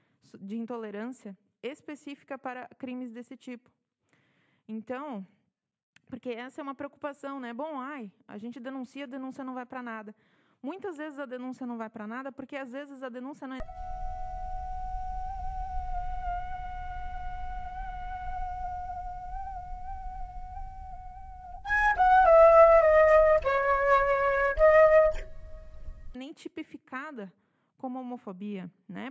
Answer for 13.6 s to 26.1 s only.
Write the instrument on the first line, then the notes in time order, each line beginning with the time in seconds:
flute
13.60 F#5
21.65 G#5
21.97 F#5
22.25 E5
22.81 D#5
23.43 C#5
24.56 D#5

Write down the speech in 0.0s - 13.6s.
de intolerância específica para crimes desse tipo. Então, Porque essa é uma preocupação, né? Bom, ai, a gente denuncia, a denúncia não vai para nada. Muitas vezes a denúncia não vai para nada, porque às vezes a denúncia não é